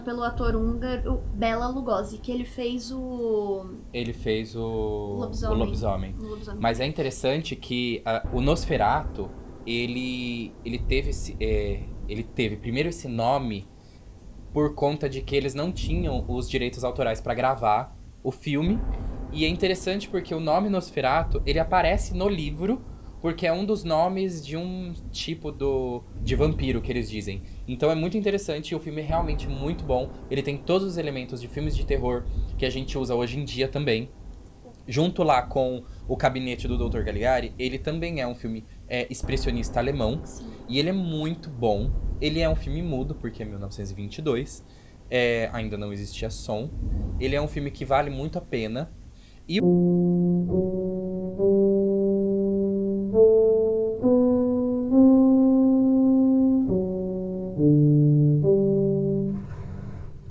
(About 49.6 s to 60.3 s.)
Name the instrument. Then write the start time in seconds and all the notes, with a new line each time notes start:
tuba
49.60 F3
50.50 F#3
51.37 G3
53.13 A3
54.02 B3
54.90 C4
56.68 F#3
57.56 D3
58.42 G3